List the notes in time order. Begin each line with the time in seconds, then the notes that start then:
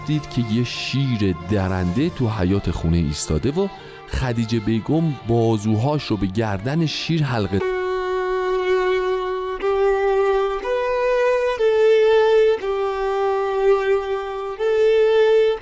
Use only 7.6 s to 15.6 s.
7.60 F#4
9.60 G4
10.63 B4
11.58 A4
12.61 G4
14.57 A4